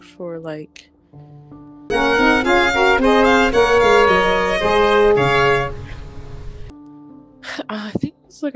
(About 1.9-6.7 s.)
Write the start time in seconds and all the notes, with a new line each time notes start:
1.90 A#3 C#4 A#4 F#5
2.17 C4 D#4
2.42 C#4 F4 G#4 F5
2.72 F#4 A#4
2.98 C4 G#4 C5 D#5
3.24 F5
3.52 A#3 A#4 C#5 F#5
3.79 G#3 F5
4.07 F#3 D#5
4.58 G#3 G#4 C5
5.15 C#3 C#5 F5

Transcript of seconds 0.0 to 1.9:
for like